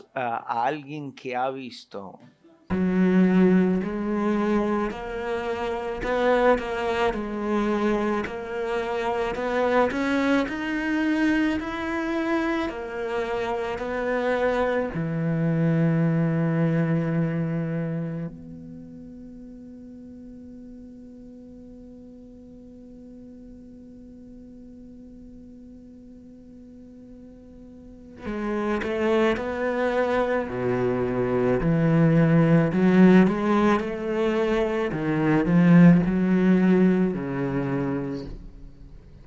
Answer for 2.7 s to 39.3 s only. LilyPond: \new Staff \with { instrumentName = "cello" } { \time 4/4 \tempo 4 = 54 fis4 gis4 ais4 b8 ais8 | gis4 ais4 b8 cis'8 dis'4 | e'4 ais4 b4 e4~ | e2 b2~ |
b1~ | b2. gis8 a8 | b4 b,4 e4 fis8 gis8 | a4 dis8 f8 fis4 cis4 | }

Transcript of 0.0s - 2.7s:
a- a alguien que ha visto?